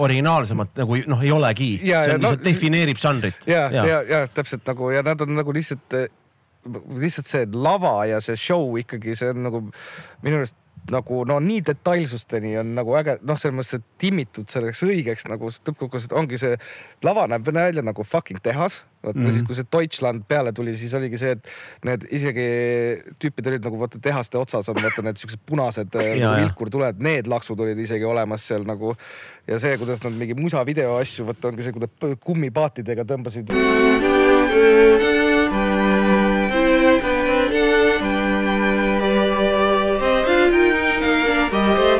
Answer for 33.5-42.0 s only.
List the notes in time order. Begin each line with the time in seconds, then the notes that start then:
33.50 A3 C4 F#4 F#5
33.99 B3 D4 G4 G5
34.47 A3 C#4 A4
34.98 D4 F#5
35.50 G3 B4 G5
36.49 C4 E4 C5
37.01 B3 D4 B4
37.26 C4
37.49 D4 A4 F#5
38.00 G3 B4 G5
39.00 G4 D5
39.98 C4 C5 D#5
40.26 D4 F4 F5
40.50 D#4 A#4 G5
40.74 D#4
41.00 A#3 F5
41.26 D4
41.50 G3 G4 D#5
41.74 A3 C5